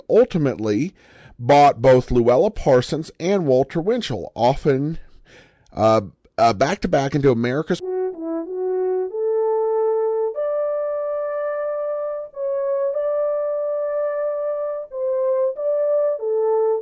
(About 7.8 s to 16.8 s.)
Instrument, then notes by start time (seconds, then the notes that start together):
horn
7.80 F#4
8.13 E4
8.45 F#4
9.09 A4
10.35 D5
12.33 C#5
12.93 D5
14.90 C5
15.56 D5
16.19 A4